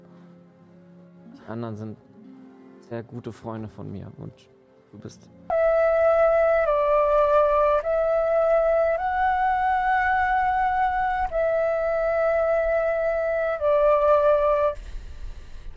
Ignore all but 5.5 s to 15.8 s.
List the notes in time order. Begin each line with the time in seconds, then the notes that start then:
5.50 E5
6.65 D5
7.82 E5
8.97 F#5
11.30 E5
13.59 D5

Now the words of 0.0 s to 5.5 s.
anderen sind sehr gute Freunde von mir und du bist